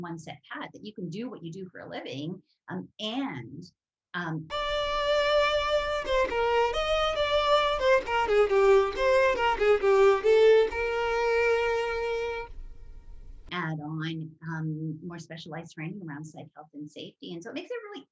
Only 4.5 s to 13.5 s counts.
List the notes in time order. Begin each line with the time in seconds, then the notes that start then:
4.50 D5
6.06 C5
6.30 A#4
6.73 D#5
7.15 D5
7.79 C5
8.06 A#4
8.28 G#4
8.49 G4
8.96 C5
9.35 A#4
9.58 G#4
9.80 G4
10.23 A4
10.70 A#4